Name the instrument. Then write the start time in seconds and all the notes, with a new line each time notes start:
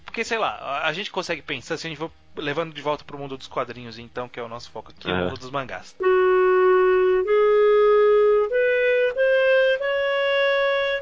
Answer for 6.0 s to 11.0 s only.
clarinet
6.00 F#4
7.24 G#4
8.49 B4
9.15 C5
9.79 C#5